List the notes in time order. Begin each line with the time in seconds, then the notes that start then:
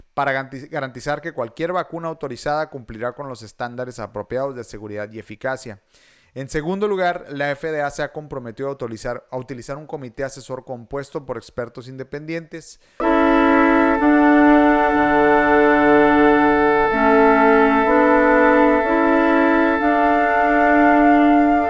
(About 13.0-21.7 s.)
13.00 C#4 E4 A4 E5
13.98 D4 F#5
14.95 D3
16.90 A3 C#4 E5
17.85 B3 D4
18.82 C#4 E4
19.78 D4 F5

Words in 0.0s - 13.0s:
para garantizar que cualquier vacuna autorizada cumplirá con los estándares apropiados de seguridad y eficacia. En segundo lugar, la FDA se ha comprometido a utilizar, a utilizar un comité asesor compuesto por expertos independientes